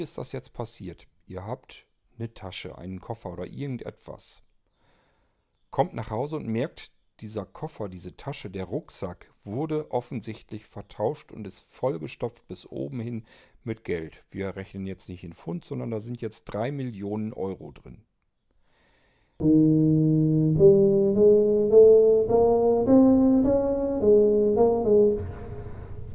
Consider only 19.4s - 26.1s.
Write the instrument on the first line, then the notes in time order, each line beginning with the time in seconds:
tuba
19.40 D#3
20.58 G3
21.14 G#3
21.70 A3
22.28 A#3
22.86 C4
23.44 C#4
24.01 G#3
24.56 A#3
24.84 G#3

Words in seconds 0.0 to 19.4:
ist das jetzt passiert. Ihr habt eine Tasche, einen Koffer oder irgendetwas. Kommt nach Hause und merkt, dieser Koffer, diese Tasche, der Rucksack wurde offensichtlich vertauscht und ist vollgestopft bis oben hin mit Geld. Wir rechnen jetzt nicht in Pfund, sondern da sind jetzt drei Millionen Euro drin.